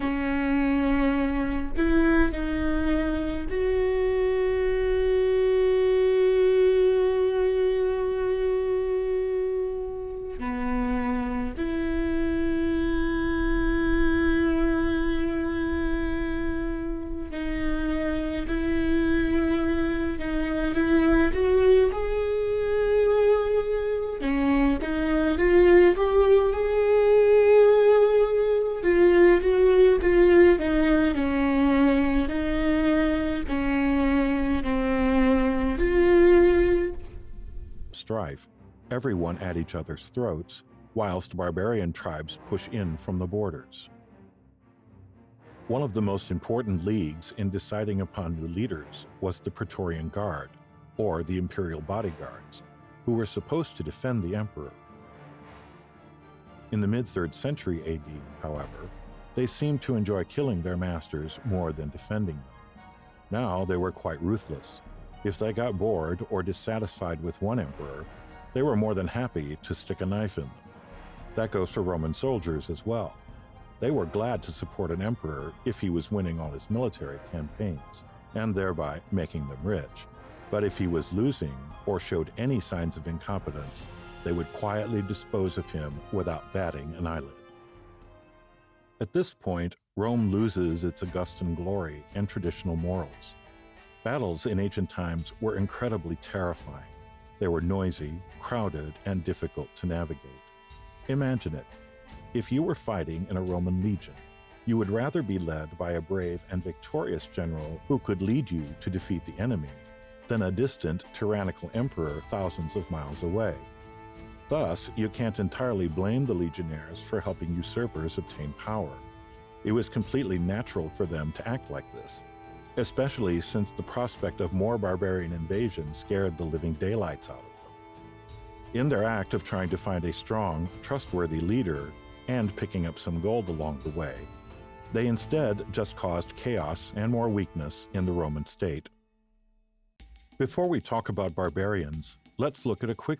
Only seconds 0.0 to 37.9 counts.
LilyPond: \new Staff \with { instrumentName = "viola" } { \time 4/4 \tempo 4 = 52 cis'4. e'8 dis'4 fis'4~ | fis'1~ | fis'4 b4 e'2~ | e'2. dis'4 |
e'4. dis'8 e'8 fis'8 gis'4~ | gis'4 cis'8 dis'8 f'8 g'8 gis'4~ | gis'4 f'8 fis'8 f'8 dis'8 cis'4 | dis'4 cis'4 c'4 f'4 | }